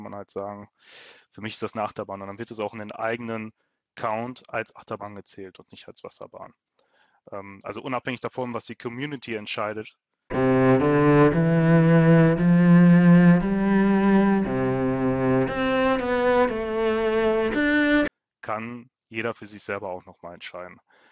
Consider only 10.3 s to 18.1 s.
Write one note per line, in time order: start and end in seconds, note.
10.33 10.79 C3
10.79 11.31 D3
11.33 12.37 E3
12.37 13.40 F3
13.40 14.44 G3
14.45 15.47 C3
15.47 15.99 C4
15.99 16.48 B3
16.48 17.52 A3
17.54 18.05 D4